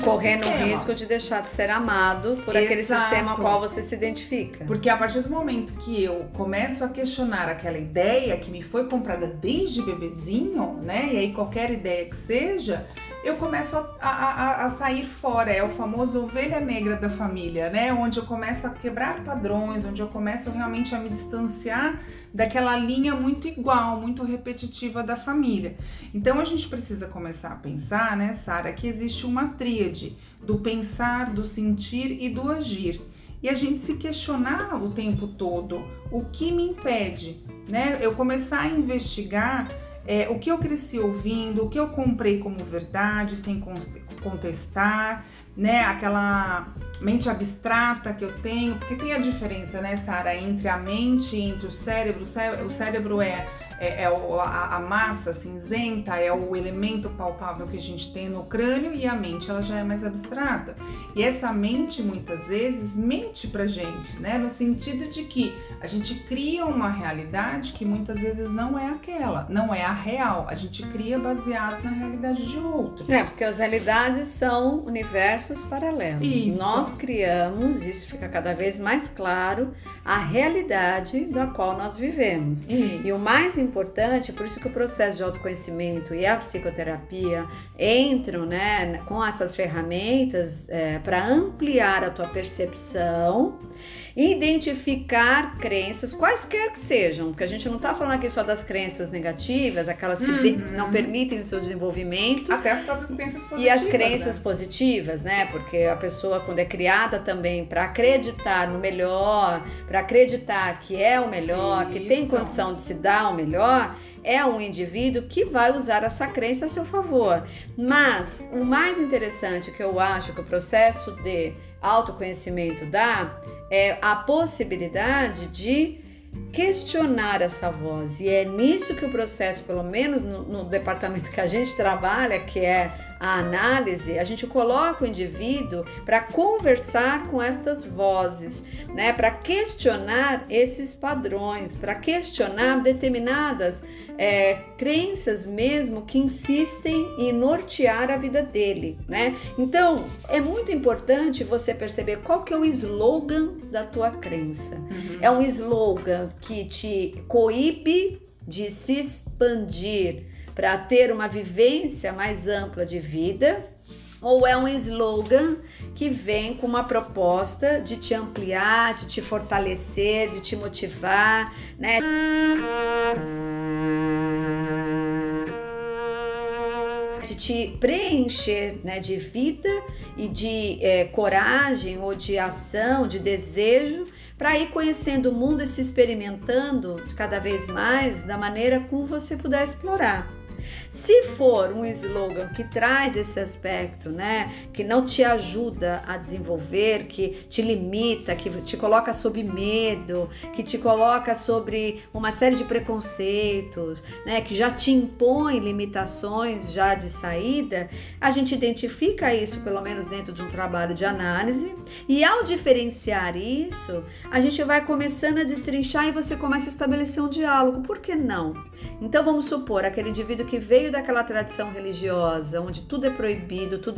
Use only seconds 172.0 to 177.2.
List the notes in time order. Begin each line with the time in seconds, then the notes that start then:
172.00 D#4
172.58 A#3
173.16 D#3
175.48 A#3